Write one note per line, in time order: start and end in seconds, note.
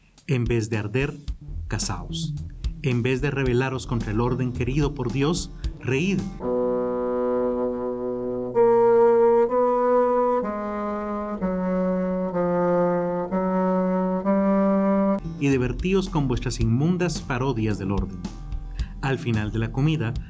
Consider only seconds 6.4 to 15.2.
6.40 8.53 B2
8.53 9.48 A#3
9.48 10.42 B3
10.42 11.37 G#3
11.40 12.32 F#3
12.32 13.27 F3
13.30 14.23 F#3
14.23 15.18 G3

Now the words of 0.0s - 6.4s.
en vez de arder, casaos. En vez de rebelaros contra el orden querido por Dios, reíd